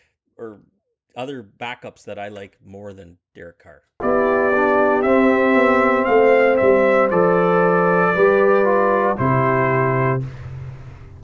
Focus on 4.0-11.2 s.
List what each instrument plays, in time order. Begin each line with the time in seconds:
4.00 tuba B3, trombone E4, horn G4, trumpet D5
4.55 trombone D4
5.02 tuba C4, trombone C4, trumpet E5
5.55 tuba B3
6.04 tuba A3, horn C5, trumpet F5
6.56 tuba G3, trumpet E5
7.10 tuba F3, trombone A4, trumpet D5
8.13 tuba G3, trombone G4, horn B4
8.64 trombone F4
9.16 tuba C3, trombone E4, horn G4, trumpet C5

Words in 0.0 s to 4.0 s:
or other backups that I like more than Derek Carr.